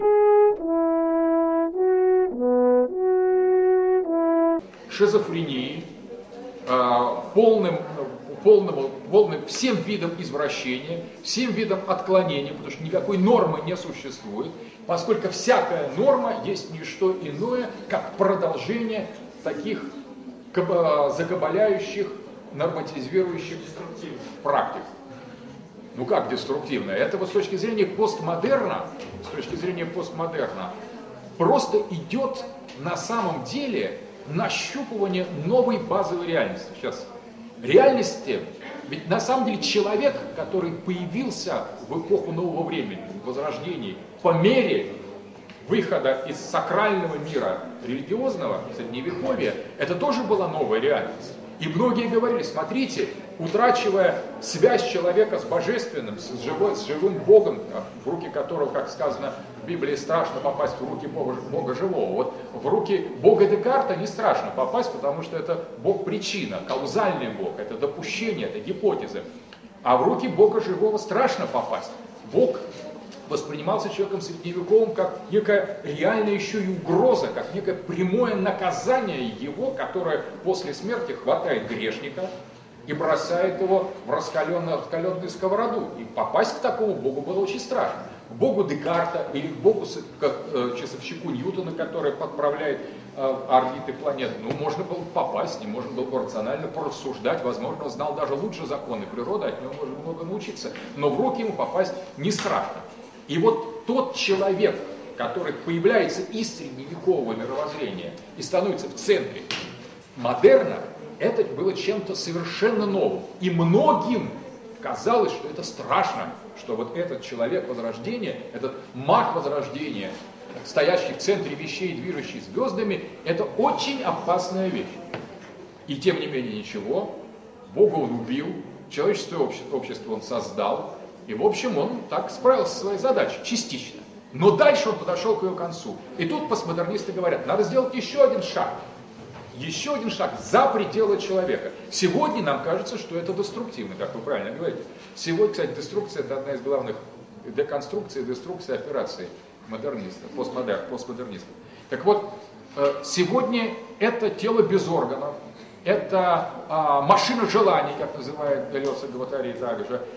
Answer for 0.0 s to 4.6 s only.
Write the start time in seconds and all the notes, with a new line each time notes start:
0.00 G#4
0.59 E4
1.73 F#4
2.31 B3
2.88 F#4
4.04 E4